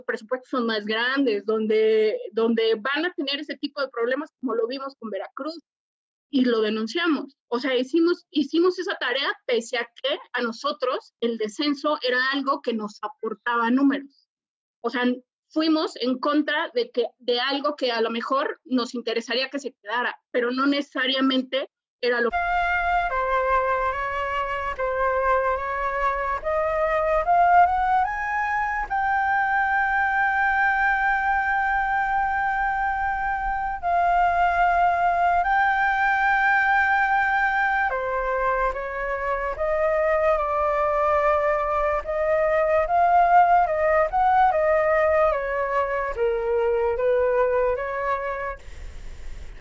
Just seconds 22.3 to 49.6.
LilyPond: \new Staff \with { instrumentName = "flute" } { \time 4/4 \tempo 4 = 73 f''4 c''4 cis''4 c''4 | cis''4 dis''4 f''8 fis''8 gis''4 | g''1~ | g''2 f''2 |
g''2. c''4 | cis''4 dis''4 d''2 | dis''4 f''4 dis''8 fis''8 dis''4 | cis''4 ais'4 b'4 cis''4 | }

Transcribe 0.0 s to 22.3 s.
presupuestos son más grandes, donde, donde van a tener ese tipo de problemas como lo vimos con Veracruz y lo denunciamos. O sea, hicimos, hicimos esa tarea pese a que a nosotros el descenso era algo que nos aportaba números. O sea, fuimos en contra de, que, de algo que a lo mejor nos interesaría que se quedara, pero no necesariamente era lo